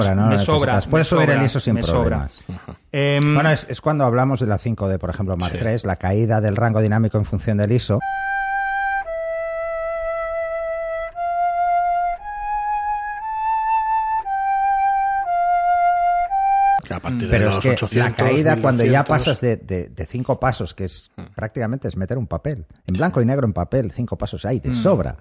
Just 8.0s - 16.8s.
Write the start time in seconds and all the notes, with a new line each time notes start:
8.00 G5
9.04 E5
11.13 F5
12.18 G#5
13.19 A5
14.24 G5
15.24 F5
16.29 G5